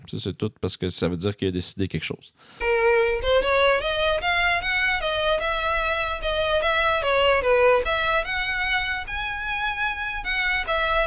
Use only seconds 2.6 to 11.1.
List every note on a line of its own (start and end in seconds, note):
2.60 3.20 A#4
3.22 3.42 C5
3.42 3.80 C#5
3.80 4.21 D#5
4.21 4.61 F5
4.61 5.01 F#5
5.01 5.40 D#5
5.40 6.20 E5
6.21 6.62 D#5
6.62 7.02 E5
7.02 7.42 C#5
7.42 7.82 B4
7.85 8.24 E5
8.24 9.04 F#5
9.07 10.24 G#5
10.24 10.64 F#5
10.67 11.07 E5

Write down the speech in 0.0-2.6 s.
C'est tout parce que ça veut dire qu'il a décidé quelque chose.